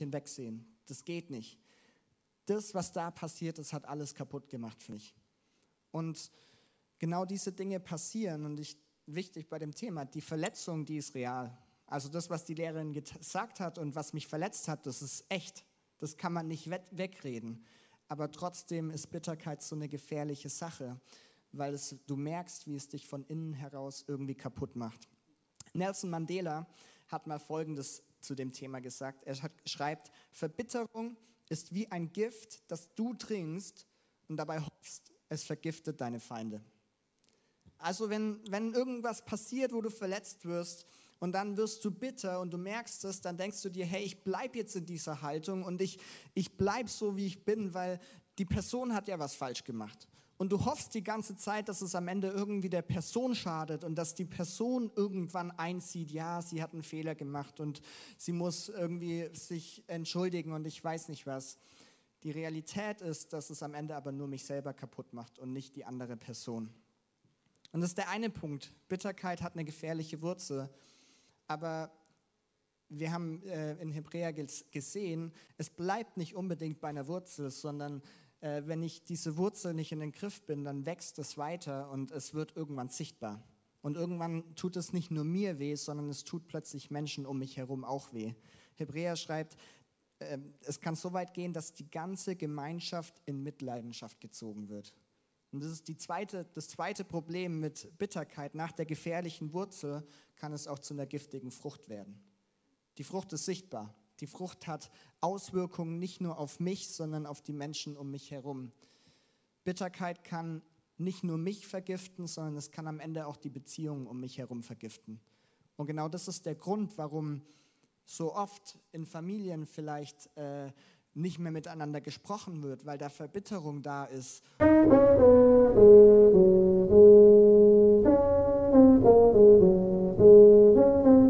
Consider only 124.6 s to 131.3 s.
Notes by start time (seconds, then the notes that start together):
124.60 D#4
124.90 C#4
125.17 B3
125.75 G#3
126.32 F#3
126.89 G#3
128.04 C#4
128.71 C4
129.04 A#3
129.33 G#3
129.59 F#3
130.18 G#3
130.75 C#4
131.03 C4